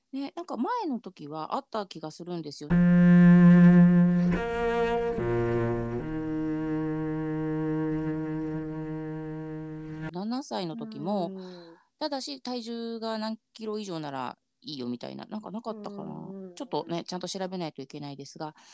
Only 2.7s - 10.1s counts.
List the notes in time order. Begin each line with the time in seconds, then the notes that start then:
2.70 F3
4.36 A#3
5.18 A#2
5.99 D#3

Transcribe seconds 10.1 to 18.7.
7歳の時も、う ん。ただし体重が何キロ以上ならいいよみたいな。なんかなかったかな、うんちょっとねちゃんと調べないといけないですが。